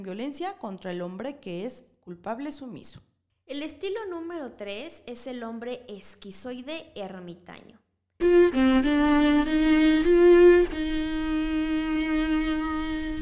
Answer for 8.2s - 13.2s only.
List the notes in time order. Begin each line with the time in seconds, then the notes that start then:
8.21 F4
8.52 C4
8.83 D4
9.46 D#4
10.04 F4
10.72 D#4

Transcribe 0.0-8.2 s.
violencia contra el hombre que es culpable sumiso. El estilo número 3 es el hombre esquizoide ermitaño.